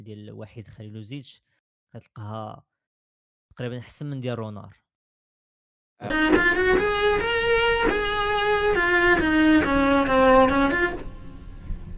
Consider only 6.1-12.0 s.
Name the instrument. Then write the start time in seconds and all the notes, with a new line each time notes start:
cello
6.10 D#4
6.36 F4
6.55 F#4
6.77 G#4
7.20 A#4
7.89 G#4
8.75 F4
9.19 D#4
9.64 C#4
10.06 C4
10.49 C#4
10.70 F4